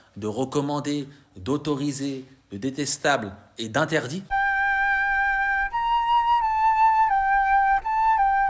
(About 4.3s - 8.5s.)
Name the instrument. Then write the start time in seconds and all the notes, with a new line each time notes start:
flute
4.30 G5
5.71 A#5
6.41 A5
7.09 G5
7.84 A5
8.17 G5